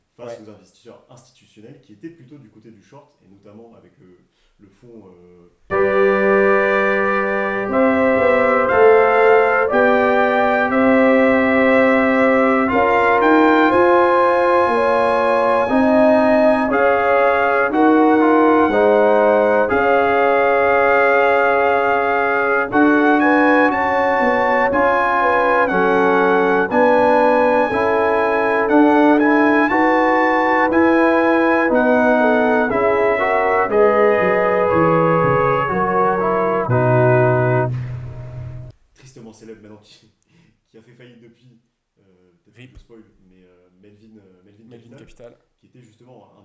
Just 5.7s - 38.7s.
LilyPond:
<<
  \new Staff \with { instrumentName = "trumpet" } { \time 4/4 \tempo 4 = 60 d''2 e''4 f''4 | g''4 e''2 f''8 g''8 | gis''2. f''4 | fis''2 f''2~ |
f''4 fis''8 gis''8 a''4 gis''4 | fis''4 gis''2 fis''8 gis''8 | a''4 gis''4 fis''4 e''4 | dis''4 cis''2 b'4 | }
  \new Staff \with { instrumentName = "horn" } { \time 4/4 b'2 c''2 | d''4 c''2 ais'4 | c''4 cis''4 dis''4 cis''4 | ais'4 c''4 cis''2~ |
cis''4 a'8 b'8 cis''4. b'8 | a'4 b'4 a'2 | b'2~ b'8 a'8 gis'8 ais'8 | b'2 ais'4 fis'4 | }
  \new Staff \with { instrumentName = "trombone" } { \time 4/4 g'2. a'4 | g'2. f'4~ | f'2 dis'4 gis'4 | fis'8 f'8 dis'4 gis'2~ |
gis'4 fis'2 f'4 | cis'4 d'4 e'4 d'8 e'8 | fis'4 e'4 dis'4 e'8 fis'8 | gis'2 fis'8 e'8 dis'4 | }
  \new Staff \with { instrumentName = "tuba" } { \time 4/4 g2 c'8 b8 a4 | b4 c'2 cis'8 dis'8 | f'4 ais4 c'4 cis'4 | dis'4 gis4 cis'2~ |
cis'4 d'4 cis'8 b8 cis'4 | fis4 b4 cis'4 d'4 | dis'4 e'4 b4 cis'4 | gis8 fis8 e8 cis8 fis4 b,4 | }
>>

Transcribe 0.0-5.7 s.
face aux investisseurs institutionnels qui étaient plutôt du côté du short et notamment avec le, le fonds euh,